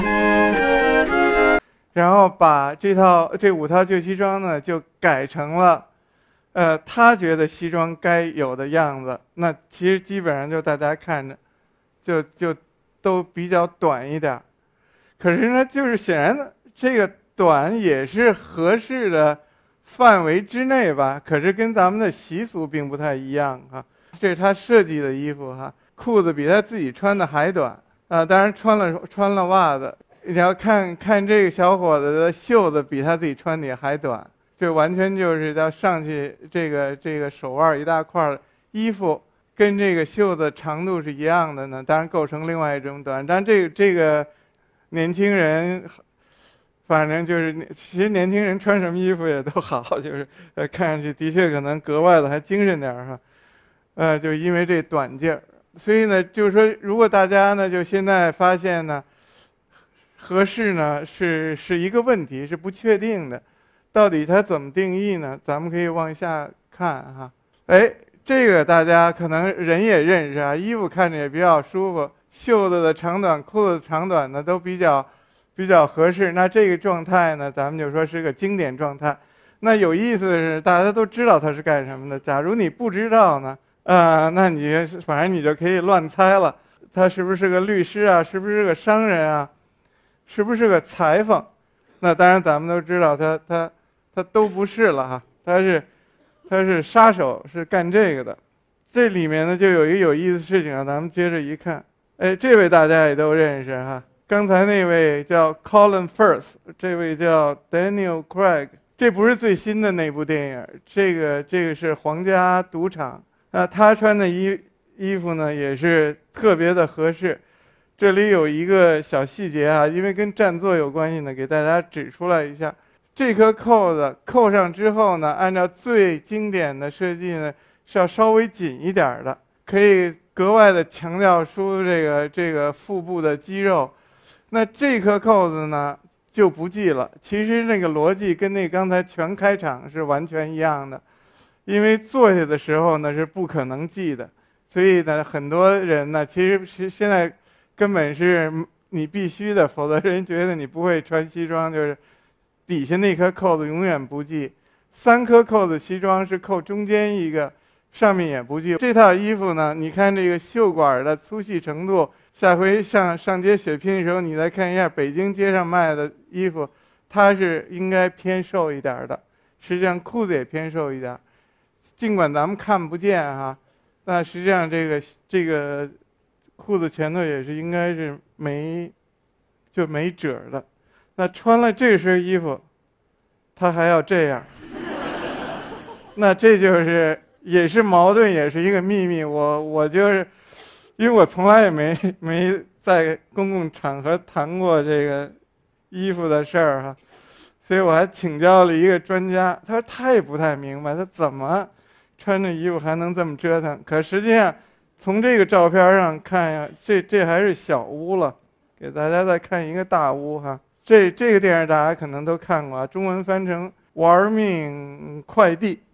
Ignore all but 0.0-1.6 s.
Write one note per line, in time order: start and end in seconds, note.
0.00 0.53 G#3
0.00 0.56 D#4
0.00 0.51 C5
0.00 0.51 G#5
0.51 0.81 C#4
0.51 1.04 A#4
0.51 1.04 G5
0.59 0.80 A#3
0.80 1.06 C4
0.80 1.08 D#4
1.07 1.33 C#4
1.07 1.34 F4
1.07 1.59 G#4
1.07 1.59 F5
1.33 1.59 C4
1.33 1.59 D#4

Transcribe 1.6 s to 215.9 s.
然后把这套这五套旧西装呢就改成了，呃，他觉得西装该有的样子。那其实基本上就大家看着，就就都比较短一点。可是呢，就是显然这个。短也是合适的范围之内吧，可是跟咱们的习俗并不太一样哈。这是他设计的衣服哈，裤子比他自己穿的还短啊，当然穿了穿了袜子。你要看看这个小伙子的袖子比他自己穿的还短，这完全就是要上去这个这个手腕一大块衣服跟这个袖子长度是一样的呢，当然构成另外一种短。但这个这个年轻人。反正就是，其实年轻人穿什么衣服也都好，就是呃，看上去的确可能格外的还精神点儿哈，呃，就因为这短劲儿，所以呢，就是说，如果大家呢就现在发现呢，合适呢是是一个问题，是不确定的，到底它怎么定义呢？咱们可以往下看哈，哎，这个大家可能人也认识啊，衣服看着也比较舒服，袖子的长短、裤子长短呢都比较。比较合适，那这个状态呢，咱们就说是个经典状态。那有意思的是，大家都知道他是干什么的。假如你不知道呢，呃，那你反正你就可以乱猜了。他是不是个律师啊？是不是个商人啊？是不是个裁缝？那当然，咱们都知道他他他都不是了哈。他是他是杀手，是干这个的。这里面呢，就有一个有意思的事情啊。咱们接着一看，哎，这位大家也都认识哈。刚才那位叫 Colin Firth，这位叫 Daniel Craig，这不是最新的那部电影，这个这个是《皇家赌场》。那他穿的衣衣服呢，也是特别的合适。这里有一个小细节啊，因为跟占座有关系呢，给大家指出来一下。这颗扣子扣上之后呢，按照最经典的设计呢，是要稍微紧一点的，可以格外的强调出这个这个腹部的肌肉。那这颗扣子呢就不系了。其实那个逻辑跟那刚才全开场是完全一样的，因为坐下的时候呢是不可能系的，所以呢很多人呢其实是现在根本是你必须的，否则人觉得你不会穿西装，就是底下那颗扣子永远不系。三颗扣子西装是扣中间一个，上面也不系。这套衣服呢，你看这个袖管的粗细程度。下回上上街血拼的时候，你再看一下北京街上卖的衣服，它是应该偏瘦一点的，实际上裤子也偏瘦一点，尽管咱们看不见哈，那实际上这个这个裤子前头也是应该是没就没褶的。那穿了这身衣服，他还要这样，那这就是也是矛盾，也是一个秘密。我我就是，因为我从来也没 没在公共场合谈过这个衣服的事儿哈。所以我还请教了一个专家，他说他也不太明白，他怎么穿着衣服还能这么折腾？可实际上，从这个照片上看呀，这这还是小屋了。给大家再看一个大屋哈，这这个电影大家可能都看过啊，中文翻成《玩命快递》。